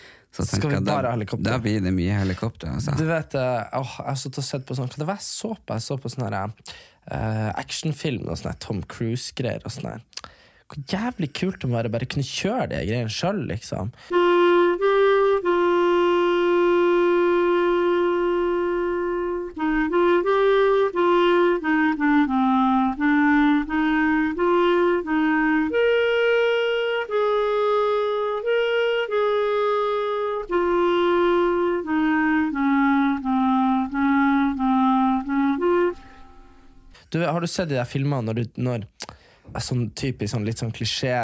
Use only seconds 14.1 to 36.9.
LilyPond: \new Staff \with { instrumentName = "clarinet" } { \time 4/4 \tempo 4 = 88 f'4 g'4 f'2~ | f'1 | dis'8 f'8 g'4 f'4 dis'8 d'8 | c'4 d'4 dis'4 f'4 |
dis'4 ais'2 gis'4~ | gis'4 ais'4 gis'2 | f'2 dis'4 cis'4 | c'4 cis'4 c'4 cis'8 f'8 | }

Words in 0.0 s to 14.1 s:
så Skal vi bare ha helikopter? da blir det mye helikopter. Altså. Du vet, eh, åh, jeg har sittet og sett på sånn Hva det var jeg så på? Jeg så på sånn eh, actionfilm og sånn Tom Cruise-greier. og sånn her. Hvor jævlig kult det må være bare kunne kjøre de greiene sjøl, liksom.